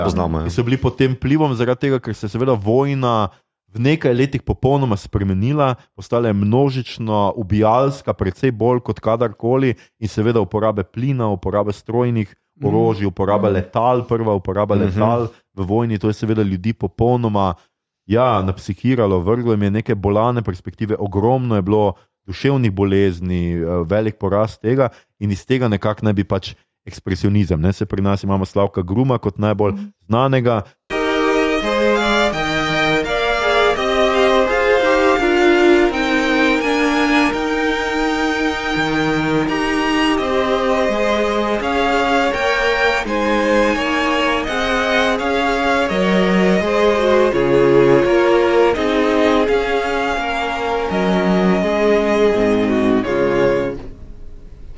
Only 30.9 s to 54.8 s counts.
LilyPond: <<
  \new Staff \with { instrumentName = "violin" } { \time 4/4 \tempo 4 = 84 dis''4. f''8 g''4 f''4 | dis''4 f''2 g''4 | gis''4 g''2. | ais''4 dis''2 f''4 |
g''4 gis''2 fis''4 | f''4 dis''2 cis''4~ | cis''4 dis''4 f''2 | dis''2. cis''4 | }
  \new Staff \with { instrumentName = "violin" } { \time 4/4 ais'4 c''8 d''8 dis''4 d''4 | dis''8 f''16 c''4~ c''16 ais'2~ | ais'1~ | ais'4 c''2 cis''4~ |
cis''4 c''4 cis''4 dis''4 | cis''2 c''4 gis'4 | ais'4 gis'2 ais'4~ | ais'4 gis'4. fis'8 f'4 | }
  \new Staff \with { instrumentName = "viola" } { \time 4/4 g'4 gis'4 ais'4. gis'8 | g'4 gis'8 g'8 f'4 dis'4 | d'4 dis'2. | g'2 gis'2 |
ais'4 dis'2 gis'4~ | gis'4 ais'4 gis'8 fis'8 f'4~ | f'4 dis'4 cis'2~ | cis'2 c'4 gis4 | }
  \new Staff \with { instrumentName = "cello" } { \time 4/4 dis'4 gis4 dis4 ais4 | c'4 f'8 dis'8 d'4 c'4 | ais4 dis'2 dis4 | dis'4 c'4 gis4 cis'4 |
ais4 gis4 ais4 c'4 | cis'4 fis4 gis4 cis4 | ais4 c'4 cis'4 ais4 | fis4 gis4 gis,4 cis4 | }
>>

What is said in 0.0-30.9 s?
Ja, ki so bili pod tem plivom, zaradi tega, ker se je seveda vojna v nekaj letih popolnoma spremenila, postala je množično ubijalska, predvsej bolj kot kadarkoli, in seveda uporabe plina, uporabe strojnih orožij, mhm. uporabe letal, prva uporaba mhm. letal v vojni, to je seveda ljudi popolnoma ja, napsihiralo, vrglo jim je neke bolane perspektive, ogromno je bilo duševnih bolezni, eh, velik porast tega in iz tega nekako naj bi pač. Ekspresionizem. Ne? Se pri nas imamo Slavka Gruma kot najbolj znanega,